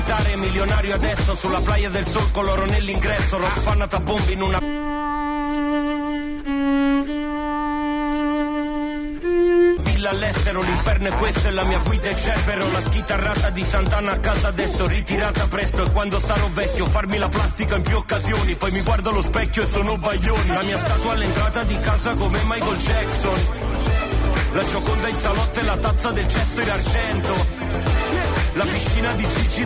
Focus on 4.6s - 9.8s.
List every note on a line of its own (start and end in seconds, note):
4.60 6.44 D4
6.44 7.05 C#4
7.06 9.21 D4
9.23 9.77 F4